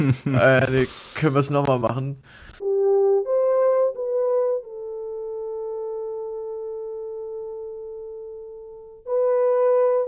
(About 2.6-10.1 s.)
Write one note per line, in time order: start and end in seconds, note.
2.60 3.25 G4
3.25 3.93 C5
3.95 4.63 B4
4.63 9.06 A4
9.06 10.07 B4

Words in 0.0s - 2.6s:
äh, nee, können wir es nochmal machen.